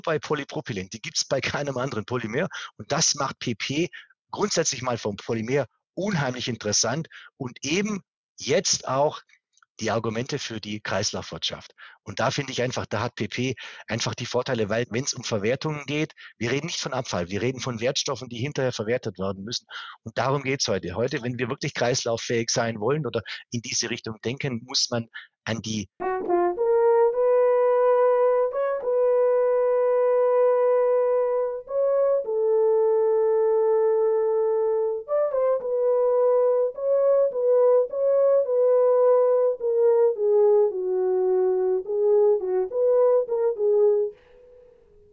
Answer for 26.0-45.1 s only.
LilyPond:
\new Staff \with { instrumentName = "horn" } { \time 4/4 \tempo 4 = 106 fis'8 f'8 ais'4 b'2~ | b'8 cis''8 b'2.~ | b'2 cis''4 a'4~ | a'1 |
d''8 c''8 b'2 cis''4 | b'4 cis''4 b'2 | ais'4 gis'4 fis'2 | gis'4 fis'8 b'4 ais'8 gis'4 | }